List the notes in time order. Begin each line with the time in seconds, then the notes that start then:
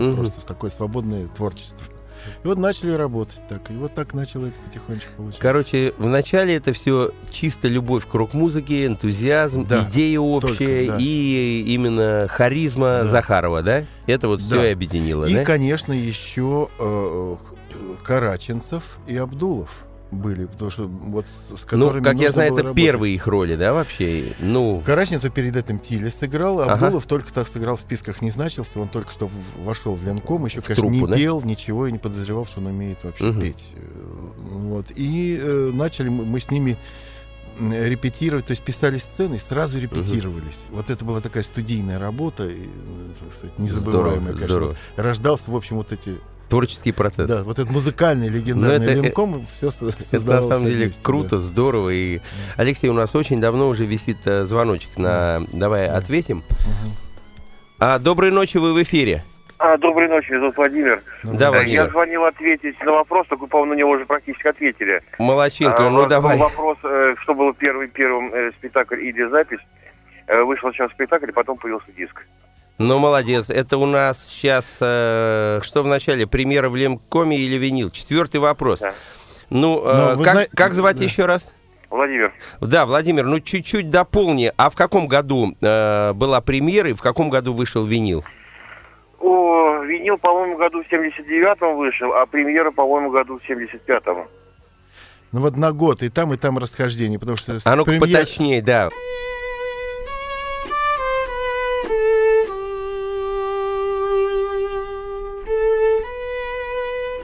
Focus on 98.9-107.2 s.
98.90 B4
100.06 C#5
100.69 D5
100.97 C5
101.26 B4
101.87 A4
102.47 G4
105.46 A4
106.03 B4